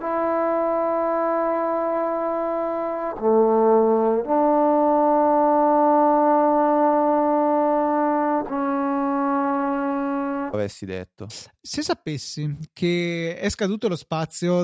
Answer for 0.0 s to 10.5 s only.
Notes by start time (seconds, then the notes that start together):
0.00 E4
3.19 A3
4.24 D4
8.48 C#4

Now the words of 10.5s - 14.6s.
avessi detto. Se sapessi che è scaduto lo spazio